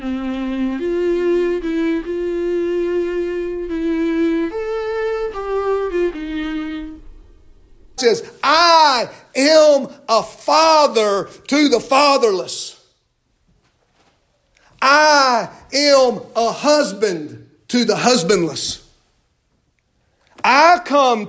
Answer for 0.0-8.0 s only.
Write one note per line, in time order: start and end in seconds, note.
0.00 0.79 C4
0.79 1.61 F4
1.62 2.03 E4
2.04 3.69 F4
3.69 4.50 E4
4.50 5.33 A4
5.33 5.91 G4
5.91 6.11 F4
6.13 6.96 D#4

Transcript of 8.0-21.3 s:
says, I am a father to the fatherless. I am a husband to the husbandless. I come